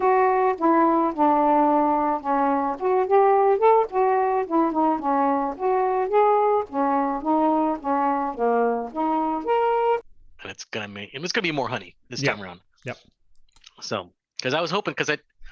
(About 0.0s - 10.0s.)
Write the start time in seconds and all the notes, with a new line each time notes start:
0.00 F#4
0.58 E4
1.14 D4
2.20 C#4
2.79 F#4
3.06 G4
3.58 A4
3.89 F#4
4.46 E4
4.72 D#4
4.99 C#4
5.56 F#4
6.08 G#4
6.69 C#4
7.22 D#4
7.79 C#4
8.34 A#3
8.92 D#4
9.44 A#4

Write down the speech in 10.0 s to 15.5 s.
and it's gonna make and it's gonna be more honey this Yeah. time around. Yep. So because I was hoping because I